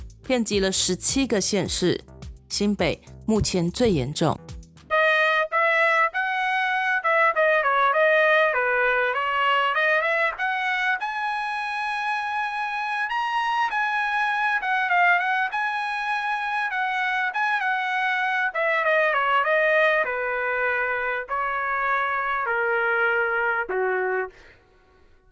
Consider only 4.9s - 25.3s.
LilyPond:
\new Staff \with { instrumentName = "trumpet" } { \time 4/4 \tempo 4 = 99 dis''4 e''4 fis''4. e''8 | dis''8 cis''8 dis''4 b'4 cis''4 | dis''8 e''8 fis''4 gis''2~ | gis''4. ais''4 gis''4. |
fis''8 f''8 fis''8 gis''2 fis''8~ | fis''8 gis''8 fis''4. e''8 dis''8 cis''8 | dis''4 b'2 cis''4~ | cis''4 ais'2 fis'4 | }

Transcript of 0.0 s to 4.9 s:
遍及了十七个县市。新北目前最严重，